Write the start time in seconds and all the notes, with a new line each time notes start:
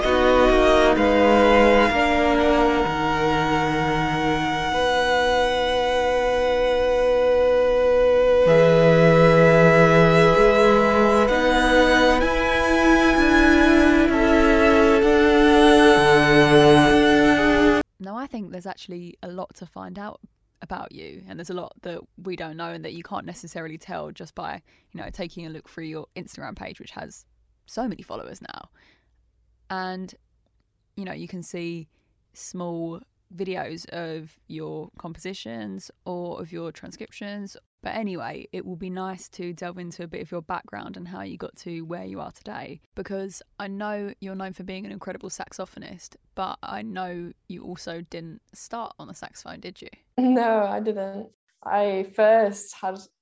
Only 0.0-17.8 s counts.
0.00 B3 D#4 F#4 D#5
0.49 A#3
0.96 G#3 B4 F5
1.90 A#3 D4 A#4
2.38 F#5
2.84 D#3 D#4
4.71 B3 B4
8.46 E3 G#4 E5
10.37 G#3
11.27 B3 D#4 F#5
12.20 E4 G#5
13.16 D4
14.08 C#4 A4 E5
15.01 D4 F#5
15.96 D3
16.90 D4
17.36 G#4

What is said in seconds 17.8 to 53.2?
No, I think there's actually a lot to find out about you and there's a lot that we don't know and that you can't necessarily tell just by you know taking a look through your instagram page which has so many followers now and you know you can see small videos of your compositions or of your transcriptions. But anyway it will be nice to delve into a bit of your background and how you got to where you are today. Because i know you're known for being an incredible saxophonist but i know you also didn't start on the saxophone did you? No, I didn't. I first had,